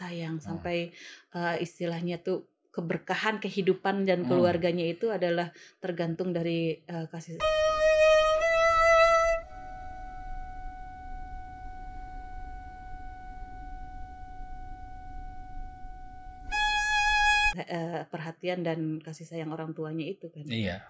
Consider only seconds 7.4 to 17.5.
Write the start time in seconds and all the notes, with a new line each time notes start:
7.40 D#5
8.40 E5
9.42 F#5
16.51 G#5